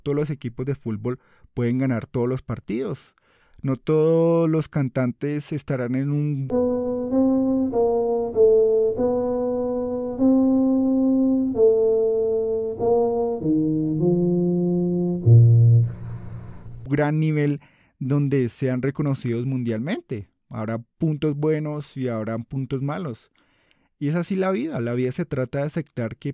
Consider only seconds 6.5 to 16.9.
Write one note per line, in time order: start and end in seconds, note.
6.50 7.11 B3
7.11 7.72 C4
7.72 8.33 A#3
8.34 8.95 A3
8.97 10.18 B3
10.18 11.55 C4
11.55 12.77 A3
12.79 13.40 A#3
13.40 13.99 D#3
13.99 15.21 F3
15.25 15.86 A#2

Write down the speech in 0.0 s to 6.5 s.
todos los equipos de fútbol pueden ganar todos los partidos. No todos los cantantes estarán en un